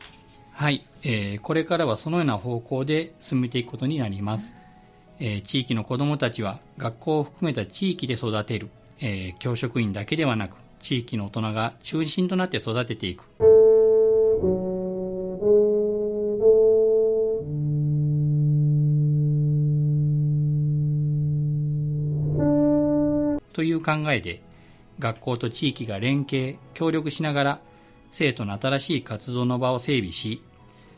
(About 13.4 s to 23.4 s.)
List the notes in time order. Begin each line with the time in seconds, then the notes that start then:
13.40 A3
14.40 F#3
15.40 G#3
16.39 A3
17.40 D3
22.38 D4